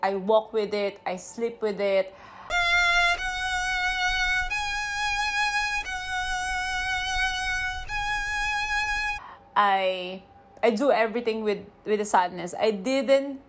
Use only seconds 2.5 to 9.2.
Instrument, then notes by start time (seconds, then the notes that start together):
violin
2.50 F5
3.18 F#5
4.50 G#5
5.85 F#5
7.88 G#5